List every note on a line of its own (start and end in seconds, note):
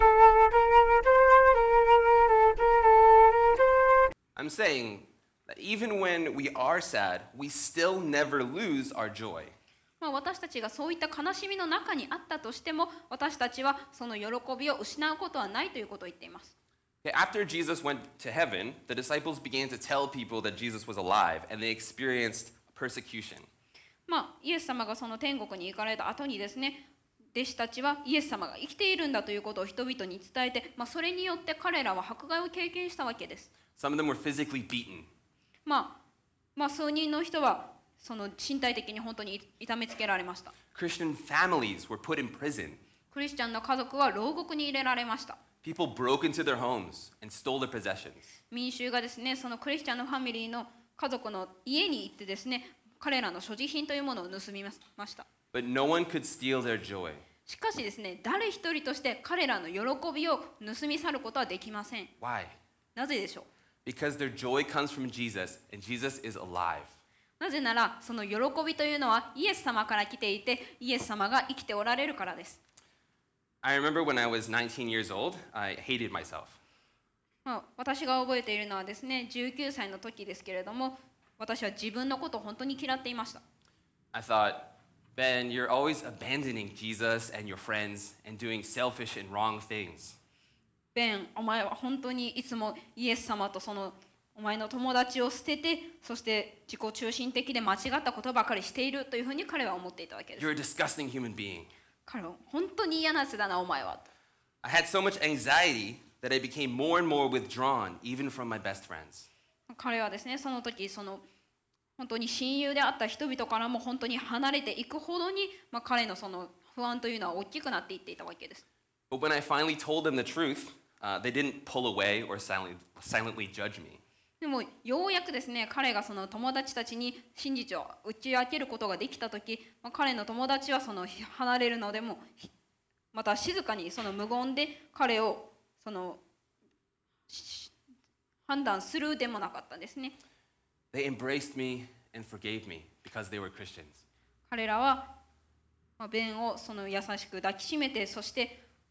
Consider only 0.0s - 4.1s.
0.00 0.51 A4
0.51 1.03 A#4
1.05 1.54 C5
1.54 2.28 A#4
2.28 2.53 A4
2.58 2.82 A#4
2.82 3.31 A4
3.31 3.56 A#4
3.58 4.09 C5